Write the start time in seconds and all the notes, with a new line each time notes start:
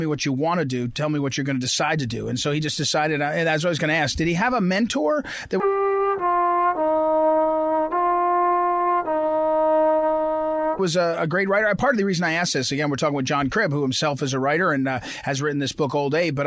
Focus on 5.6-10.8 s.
5.60 G4
6.18 F4
6.75 D#4
7.90 F4
9.05 D#4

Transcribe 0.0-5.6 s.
me what you want to do. Tell me what you're going to decide to do." And so he just decided. Uh, and that's what I was going to ask. Did he have a mentor that